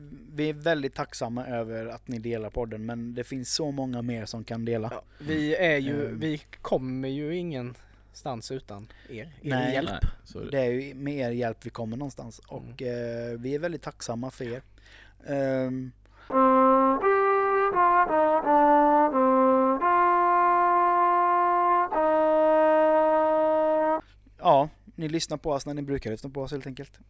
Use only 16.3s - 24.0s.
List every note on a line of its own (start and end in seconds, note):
16.30 17.00 C4
17.02 17.72 G4
17.72 18.07 F4
18.07 18.42 D#4
18.43 19.11 D4
19.11 19.80 C4
19.80 21.89 F4
21.94 24.00 D#4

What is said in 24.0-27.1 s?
ja, ni lyssnar på oss när ni brukar lyssna på oss helt enkelt.